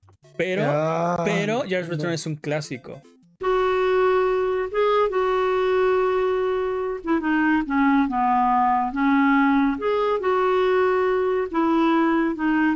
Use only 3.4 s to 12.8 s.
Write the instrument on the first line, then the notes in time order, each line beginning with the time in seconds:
clarinet
3.41 F#4
4.71 G#4
5.09 F#4
7.04 E4
7.20 D#4
7.66 C#4
8.08 B3
8.92 C#4
9.78 G#4
10.19 F#4
11.51 E4
12.35 D#4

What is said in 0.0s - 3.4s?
Pero, ah, pero Jars Return es un clásico.